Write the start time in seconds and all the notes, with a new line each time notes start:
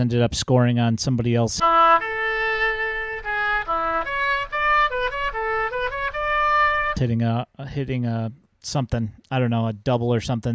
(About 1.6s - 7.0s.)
1.60 E4
1.99 A4
3.24 G#4
3.66 E4
4.05 C#5
4.51 D5
4.90 B4
5.11 C#5
5.33 A4
5.71 B4
5.90 C#5
6.13 D5